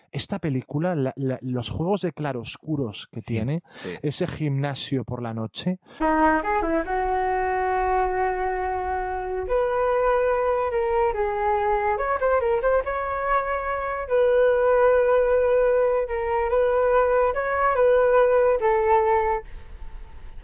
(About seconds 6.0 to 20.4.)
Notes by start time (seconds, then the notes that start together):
6.00 D#4
6.43 G#4
6.61 E4
6.85 F#4
9.47 B4
10.71 A#4
11.13 G#4
11.97 C#5
12.20 C5
12.40 A#4
12.61 C5
12.84 C#5
14.08 B4
16.08 A#4
16.49 B4
17.34 C#5
17.75 B4
18.60 A4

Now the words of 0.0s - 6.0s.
Esta película, los juegos de claroscuros que tiene, ese gimnasio por la noche,